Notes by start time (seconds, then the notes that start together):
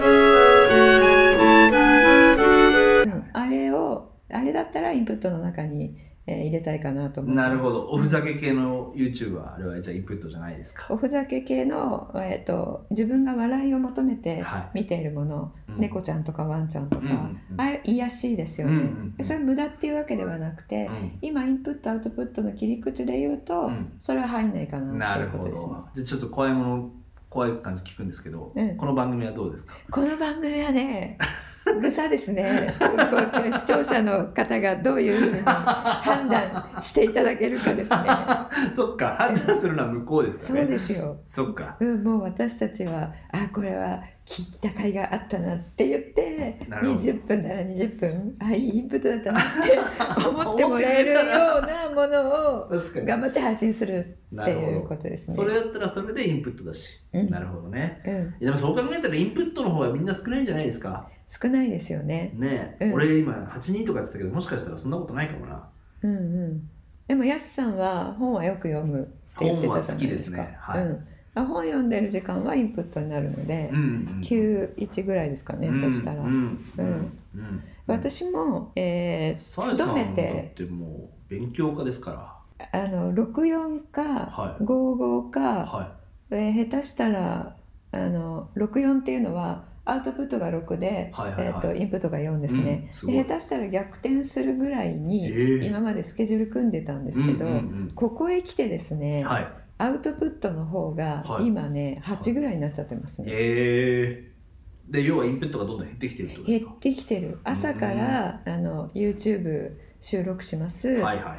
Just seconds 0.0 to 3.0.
0.00 C#4 G#4 C#5 E5
0.33 B3
0.69 A3 F#4 F#5
0.98 G#3 G#5
1.35 A3 E4 A5
1.70 B3 D4 B4 G#5
2.01 C#4 E4
2.36 D4 F#4 A4 F#5
2.71 G#4 B4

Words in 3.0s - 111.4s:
うん、あれをあれだったらインプットの中に、えー入れたいかなと思います。なるほど。おふざけ系の YouTube はあれはじゃあインプットじゃないですか。おふざけ系の、えー、と自分が笑いを求めては見ているもの、うん。猫ちゃんとかワンちゃんとか、うんうあれ癒やしいですよね、うんうんうん。それ無駄っていうわけではなくて、うん。今インプットアウトプットの切り口で言うと、うん。それは入んないかななっていうことですね。ど。じゃあちょっと怖いもの怖い感じ聞くんですけど、うんこの番組はどうですか？この番組はねぐさですね。視聴者の方がどういうふうに判断していただけるかですね。そっか判断するのは向こうですかそうらねですよ。そっか。うん、もう私たちはあこれは聞きた甲斐があったなって言ってなるほど。20分なら20分あいいインプットだったなって 思ってもらえるようなものを頑張って配信するっていうことですね。それやったらそれでインプットだし、うん。なるほどね。うん、でもそう考えたらインプットの方がみんな少ないんじゃないですか？少ないですよね。ね。え、うん。俺今8人とか言ってたけどもしかしたらそんなことないかもな。うんうん。でもやすさんは本はよく読むって言ってたじゃないですか。本は好きですね。はい。うん、あ本読んでる時間はインプットになるのでうん、うん91ぐらいですかね、うんそしたら。うんうんうん。私も、えー勤めっててもう勉強家ですか あの64かはい。55か、らは えー下手したら あの64っていうのはアウトプットが6で、はいはいはい。えー、とインプットが4ですね、うん下手したら逆転するぐらいに、えー。今までスケジュール組んでたんですけど、うんうんここへ来てですうね、んはいアウトプットの方がはい。今ね、8ぐらいになっちゃってますね、えー、で要はインプットがどんどん減ってきてるってことですか？減ってきてる。朝から、あの YouTube 収録します、はいはいはい。